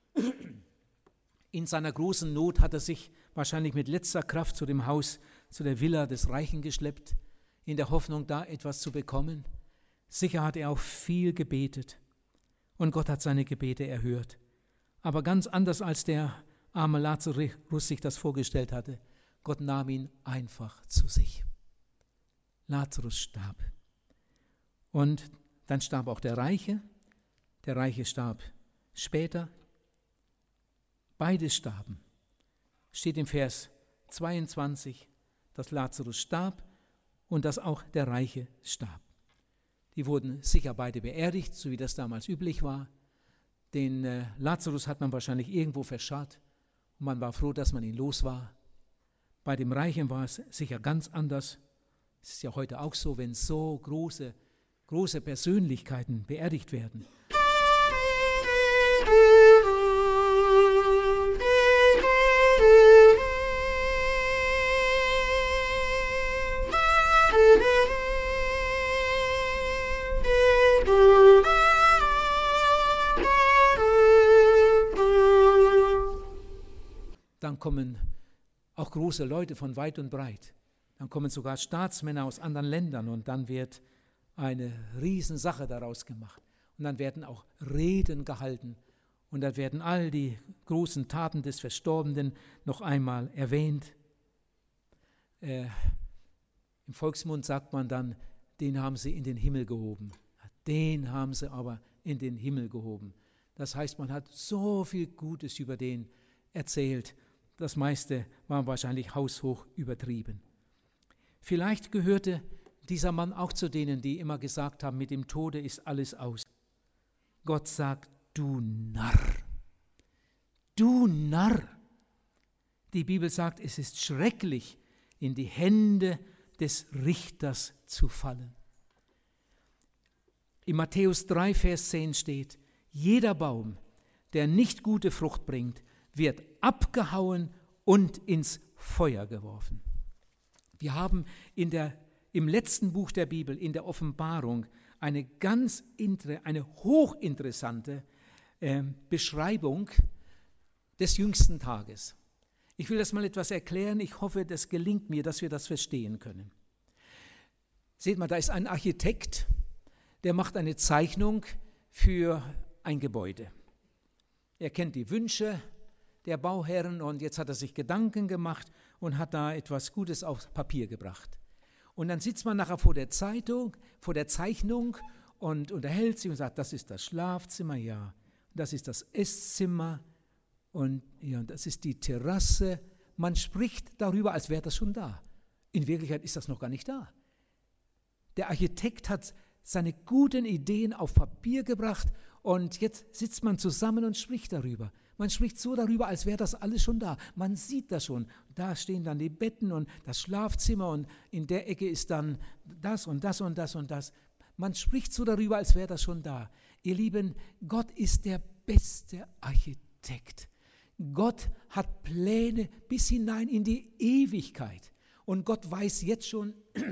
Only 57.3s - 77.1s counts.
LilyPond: \new Staff \with { instrumentName = "viola" } { \time 4/4 \tempo 4 = 102 d''4 c''4 b'4 a'4 | g'2. b'4 | c''4 a'4 c''2~ | c''1 |
e''4 a'8 b'8 c''2~ | c''2 b'4 g'4 | e''4 d''2 cis''4 | a'2 g'2 | }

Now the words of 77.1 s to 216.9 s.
dann kommen auch große Leute von weit und breit. Dann kommen sogar Staatsmänner aus anderen Ländern und dann wird eine Riesensache daraus gemacht. Und dann werden auch Reden gehalten Und da werden all die großen Taten des Verstorbenen noch einmal erwähnt. Äh, Im Volksmund sagt man dann, den haben sie in den Himmel gehoben. Den haben sie aber in den Himmel gehoben. Das heißt, man hat so viel Gutes über den erzählt. Das meiste war wahrscheinlich haushoch übertrieben. Vielleicht gehörte dieser Mann auch zu denen, die immer gesagt haben, mit dem Tode ist alles aus. Gott sagt, du Narr, du Narr. Die Bibel sagt, es ist schrecklich, in die Hände des Richters zu fallen. In Matthäus 3, Vers 10 steht, jeder Baum, der nicht gute Frucht bringt, wird abgehauen und ins Feuer geworfen. Wir haben in der, im letzten Buch der Bibel, in der Offenbarung, eine ganz eine hochinteressante äh, Beschreibung des jüngsten Tages. Ich will das mal etwas erklären. Ich hoffe, das gelingt mir, dass wir das verstehen können. Seht mal, da ist ein Architekt, der macht eine Zeichnung für ein Gebäude. Er kennt die Wünsche der Bauherren und jetzt hat er sich Gedanken gemacht und hat da etwas Gutes auf Papier gebracht. Und dann sitzt man nachher vor der Zeitung, vor der Zeichnung und unterhält sich und sagt, das ist das Schlafzimmer, ja, das ist das Esszimmer und ja, das ist die Terrasse. Man spricht darüber, als wäre das schon da. In Wirklichkeit ist das noch gar nicht da. Der Architekt hat seine guten Ideen auf Papier gebracht und jetzt sitzt man zusammen und spricht darüber. Man spricht so darüber, als wäre das alles schon da. Man sieht das schon. Da stehen dann die Betten und das Schlafzimmer und in der Ecke ist dann das und das und das und das. Man spricht so darüber, als wäre das schon da. Ihr Lieben, Gott ist der beste Architekt. Gott hat Pläne bis hinein in die Ewigkeit. Und Gott weiß jetzt schon